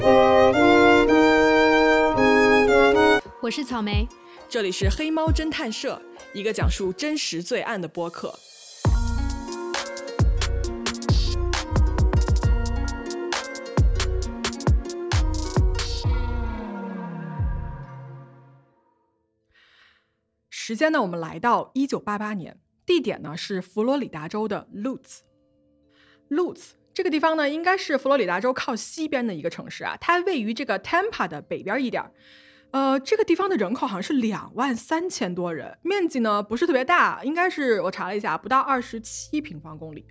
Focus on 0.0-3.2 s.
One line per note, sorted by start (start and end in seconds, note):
0.00 0.52 C4
0.00 0.54 G4
0.00 0.54 C5
0.00 0.53 D#5
0.52 1.05 D4
0.52 1.05 F4
0.52 2.14 A#4
0.52 1.06 F5
1.05 2.65 D#4
1.05 2.14 D#4
1.05 2.14 G5
2.14 2.67 C4
2.14 3.19 G#4
2.14 2.67 G#5
2.67 3.19 C#4
2.67 2.92 C#4
2.67 2.93 F5
2.92 3.18 D#4
2.92 3.19 F#5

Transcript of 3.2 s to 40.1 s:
我是草莓，这里是黑猫侦探社，一个讲述真实罪案的播客。时间呢，我们来到一九八八年，地点呢是佛罗里达州的 Lutz。Lutz 这个地方呢，应该是佛罗里达州靠西边的一个城市啊，它位于这个 Tampa 的北边一点儿。呃，这个地方的人口好像是两万三千多人，面积呢不是特别大，应该是我查了一下，不到二十七平方公里。